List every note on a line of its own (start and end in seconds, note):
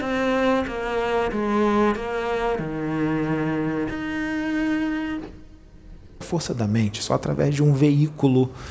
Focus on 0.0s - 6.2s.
0.00 0.65 C4
0.66 1.31 A#3
1.31 1.95 G#3
1.95 2.58 A#3
2.58 3.87 D#3
3.89 5.18 D#4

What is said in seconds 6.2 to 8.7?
força da mente, só através de um veículo